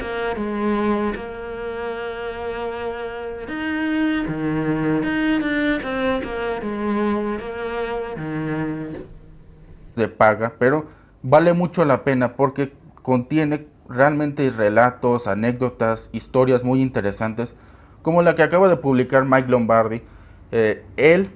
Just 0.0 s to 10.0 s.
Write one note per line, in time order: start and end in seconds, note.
0.00 0.35 A#3
0.35 1.13 G#3
1.15 3.47 A#3
3.47 4.25 D#4
4.27 5.03 D#3
5.03 5.41 D#4
5.41 5.80 D4
5.82 6.21 C4
6.23 6.61 A#3
6.61 7.39 G#3
7.39 8.16 A#3
8.16 8.94 D#3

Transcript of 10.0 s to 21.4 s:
de paga, pero vale mucho la pena porque contiene realmente relatos, anécdotas, historias muy interesantes, como la que acaba de publicar Mike Lombardi. Eh, él,